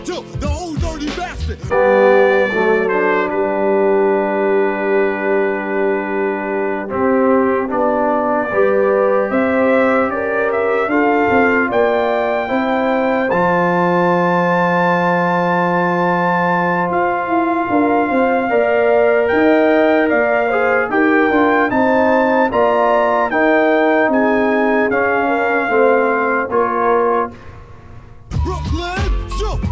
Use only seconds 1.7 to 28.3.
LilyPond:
<<
  \new Staff \with { instrumentName = "trumpet" } { \time 4/4 \tempo 4 = 75 d''4. c''8 b'2~ | b'2~ b'8 g'4 d''8~ | d''4. e''4 d''8 e''8 f''8~ | f''8 g''2 a''4.~ |
a''2. f''4~ | f''2 g''4 f''4 | g''4 a''4 ais''4 g''4 | gis''4 f''2 cis''4 | }
  \new Staff \with { instrumentName = "horn" } { \time 4/4 g'4 a'4 g'2~ | g'1~ | g'8 b'4 c''4 ais'4 a'8~ | a'8 d''4 c''2~ c''8~ |
c''1 | ais'8 c''8 d''4 dis''4 d''8 c''8 | ais'4 c''4 d''4 ais'4 | gis'4. ais'8 c''4 ais'4 | }
  \new Staff \with { instrumentName = "trombone" } { \time 4/4 b4 a8 d'2~ d'8~ | d'2~ d'8 c'4 d'8~ | d'8 g'2. f'8~ | f'4. e'4 f'4.~ |
f'1~ | f'4 ais'2~ ais'8 gis'8 | g'8 f'8 dis'4 f'4 dis'4~ | dis'4 cis'4 c'4 f'4 | }
  \new Staff \with { instrumentName = "tuba" } { \time 4/4 g4 fis4 g2~ | g2~ g8 c'4 b8~ | b8 g4 c'4 cis'4 d'8 | c'8 ais4 c'4 f4.~ |
f2. f'8 e'8 | d'8 c'8 ais4 dis'4 ais4 | dis'8 d'8 c'4 ais4 dis'4 | c'4 cis'4 a4 ais4 | }
>>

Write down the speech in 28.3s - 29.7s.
Brooklyn, so